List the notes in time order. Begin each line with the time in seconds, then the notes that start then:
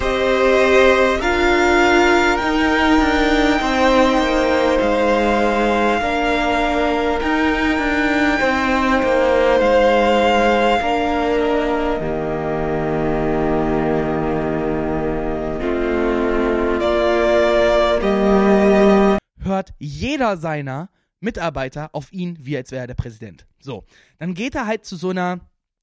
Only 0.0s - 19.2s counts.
0.00 C4 G4 C5 D#5
1.19 D4 F4 A#4 F5
2.37 D#4 G5
3.00 D4
3.60 C4 C5
4.18 A#3
4.79 G#3 F5
6.00 A#3 D4 A#4
7.20 D#4 G5
7.78 D4
8.38 C4 C5
9.02 A#3
9.60 G#3 F5
10.80 A#3 D4 A#4
11.39 D#5
12.00 D#3 A#3 G4
15.59 A3 C4 F4
16.80 A#3 D5
18.01 G3 G4 D#5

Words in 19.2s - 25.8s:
hört jeder seiner Mitarbeiter auf ihn, wie als wäre er der Präsident. So. Dann geht er halt zu so einer,